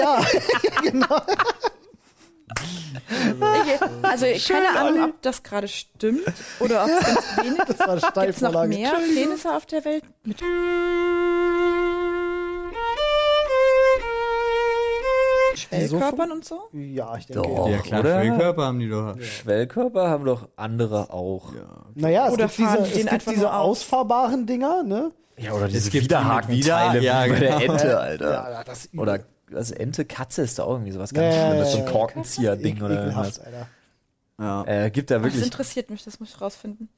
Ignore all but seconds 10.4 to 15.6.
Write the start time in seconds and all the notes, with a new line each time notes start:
10.41 F4
12.73 A#4
12.96 D5
13.47 C5
14.00 A#4
15.02 C5